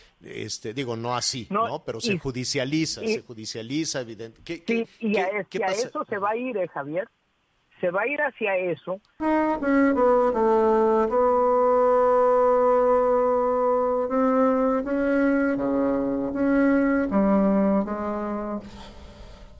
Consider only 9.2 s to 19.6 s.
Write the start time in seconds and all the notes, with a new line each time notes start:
9.20 D#4
9.61 C#4
9.94 B3
10.33 A3
11.09 B3
14.08 C4
14.84 C#4
15.56 C#3
16.32 C#4
17.10 G3
17.84 G#3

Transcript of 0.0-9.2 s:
Este, digo, no así, No, ¿no? Pero se judicializa, y- se judicializa, evidente. ¿Qué, Sí, qué- y a, qué hacia pasa? eso se va a ir, eh, Javier. Se va a ir hacia eso,